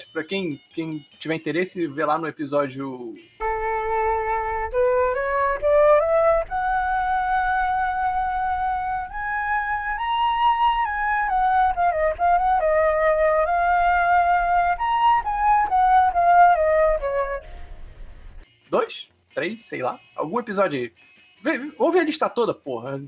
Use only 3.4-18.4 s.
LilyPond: \new Staff \with { instrumentName = "flute" } { \time 4/4 \tempo 4 = 137 a'2. b'4 | cis''4 d''4 e''4 fis''4~ | fis''1~ | fis''4 gis''2 ais''4~ |
ais''4 gis''4 fis''4 f''8 dis''8 | f''8 fis''8 dis''2 f''4~ | f''2 ais''4 gis''4 | fis''4 f''4 dis''4 cis''4 | }